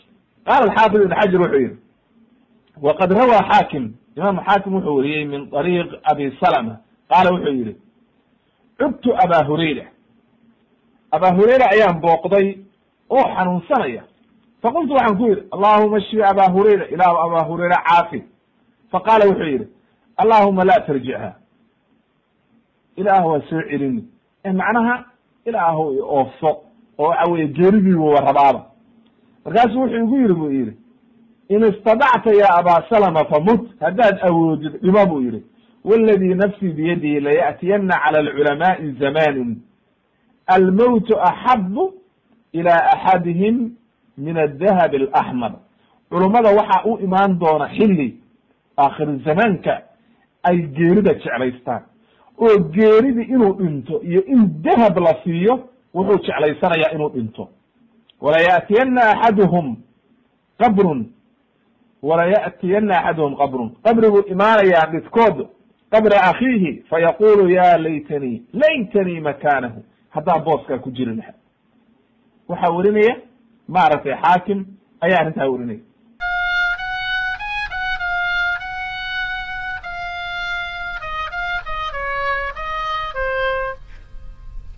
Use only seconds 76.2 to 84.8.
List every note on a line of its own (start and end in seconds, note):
76.20 76.77 F5
76.77 77.38 F#5
77.38 77.69 G#5
77.70 77.99 F#5
77.99 78.59 F5
78.59 79.80 F#5
79.83 81.00 F5
81.00 81.30 D#5
81.30 81.61 F5
81.65 81.92 D#5
81.92 82.53 C#5
82.55 83.14 D#5
83.14 83.74 C5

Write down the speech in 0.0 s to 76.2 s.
Qaala alxaafid ibn xajar wuxuu yihi waqad rawaa xaakim imaamu xaakim wuxuu weriyey min ariiq abi salama. Qaala wuxuu yihi cubtu aba hurayra. Aba hurayra ayaan booqday oo xanuunsanaya faqultu waxaan ku yidhi allahuma shfi aba hurayra ilaahu aba hurayra caafi faqaala wuxuu yidhi allahuma la tarjichaa ilaah waa soo celini macnaha ilaahu i oofo oo waxa weye geeridiibu wa rabaaba markaasu wuxuu igu yidhi buu yidhi in istadacta ya aba salama famut haddaad awoodid dhimo buu yidhi waladii nafsii biyadihi laya'tiyanna cala alculamaai zamanin almowtu axabu ila axadihim min adahab alaxmar culummada waxaa u imaan doona xilli aakhir zamaanka ay geerida jeclaystaan. Oo geeridi inuu dhinto iyo in dahab la siiyo wuxuu jeclaysanayaa inuu dhinto. Walaya'tiyana axaduhum qabrun. Walaya'tiyana axaduhum qabrun. Qabriguu imaanayaa dhidkood. Qabra akhiihi fayaqulu ya laytanii laytanii makaanahu. Haddaan booskaa ku jiri laha waxaa werinaya maaragtay xaakim ayaa arrintaa werinaya